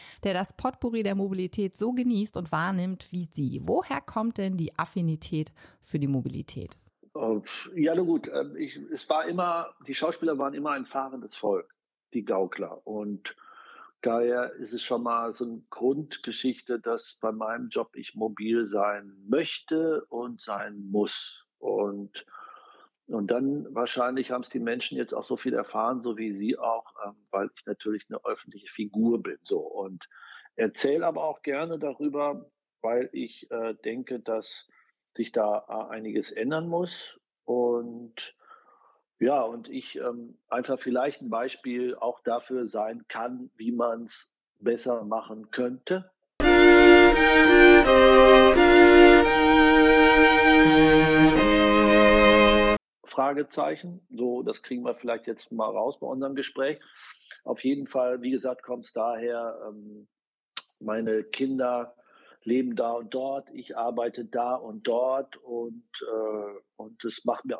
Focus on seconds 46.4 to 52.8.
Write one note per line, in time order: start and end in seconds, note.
46.40 47.11 D4
46.40 47.13 F4
46.40 47.85 A#4
46.40 47.14 F5
47.13 47.48 D#4
47.13 47.47 D#4
47.13 47.84 G5
47.47 47.83 D4
47.47 47.83 F4
47.83 48.54 C4
47.83 48.54 G4
47.83 48.55 C5
47.83 48.55 D#5
48.54 49.24 D4
48.54 49.23 F4
48.54 51.36 A#4
48.54 49.24 F5
49.23 52.76 D#4
49.23 50.65 D#4
49.23 51.35 G5
50.65 51.35 D#3
51.35 52.77 G#3
51.35 52.77 C5
51.35 52.76 D#5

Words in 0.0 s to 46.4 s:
der das Potpourri der Mobilität so genießt und wahrnimmt wie Sie. Woher kommt denn die Affinität für die Mobilität? Äh, ja, na gut, ähm, ich, es war immer, die Schauspieler waren immer ein fahrendes Volk, die Gaukler. Und daher ist es schon mal so eine Grundgeschichte, dass bei meinem Job ich mobil sein möchte und sein muss. Und und dann wahrscheinlich haben es die Menschen jetzt auch so viel erfahren, so wie Sie auch, ähm, weil ich natürlich eine öffentliche Figur bin. So und erzähle aber auch gerne darüber, weil ich äh, denke, dass sich da äh, einiges ändern muss. Und ja, und ich ähm, einfach vielleicht ein Beispiel auch dafür sein kann, wie man es besser machen könnte.